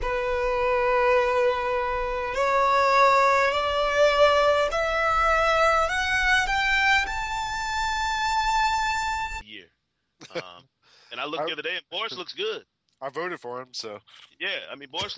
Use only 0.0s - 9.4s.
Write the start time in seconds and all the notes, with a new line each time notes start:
0.02 B4
2.34 C#5
3.51 D5
4.71 E5
5.88 F#5
6.47 G5
7.06 A5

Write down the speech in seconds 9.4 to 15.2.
year. Um, and I looked the other day, and Boris looks good. I voted for him, so Yeah, I mean Boris